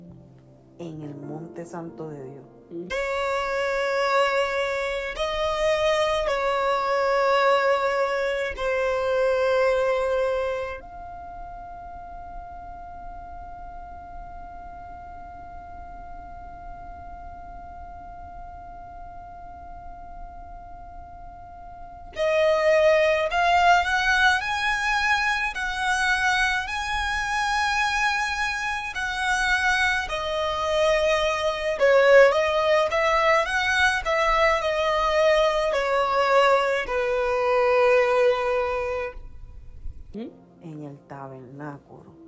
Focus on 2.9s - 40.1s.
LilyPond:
\new Staff \with { instrumentName = "violin" } { \time 4/4 \tempo 4 = 53 cis''2 dis''4 cis''4~ | cis''4 c''2 f''4~ | f''1~ | f''1~ |
f''4 dis''4 f''8 fis''8 gis''4 | fis''4 gis''2 fis''4 | dis''4. cis''8 dis''8 e''8 fis''8 e''8 | dis''4 cis''4 b'2 | }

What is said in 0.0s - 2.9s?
en el monte santo de Dios,